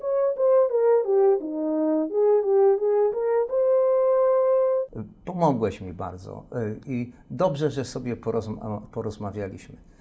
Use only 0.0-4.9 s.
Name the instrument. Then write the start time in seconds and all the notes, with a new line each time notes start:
horn
0.00 C#5
0.36 C5
0.69 A#4
1.04 G4
1.40 D#4
2.10 G#4
2.42 G4
2.77 G#4
3.12 A#4
3.49 C5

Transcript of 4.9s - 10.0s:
pomogłeś mi bardzo y, i dobrze, że sobie porozma porozmawialiśmy.